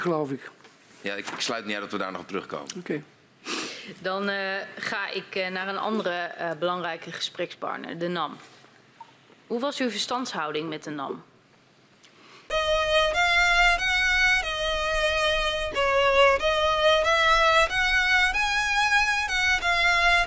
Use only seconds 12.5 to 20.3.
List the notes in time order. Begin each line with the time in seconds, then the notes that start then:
12.50 D#5
13.13 F5
13.78 F#5
14.42 D#5
15.74 C#5
16.39 D#5
17.04 E5
17.69 F#5
18.33 G#5
19.28 F#5
19.61 F5